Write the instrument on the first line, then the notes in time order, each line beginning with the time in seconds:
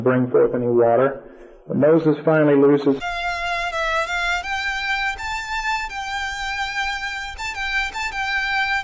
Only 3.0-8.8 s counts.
violin
3.00 F5
3.72 E5
4.06 F5
4.43 G5
5.18 A5
5.89 G5
7.38 A5
7.54 G5
7.93 A5
8.11 G5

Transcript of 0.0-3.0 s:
bring forth any water. But Moses finally loses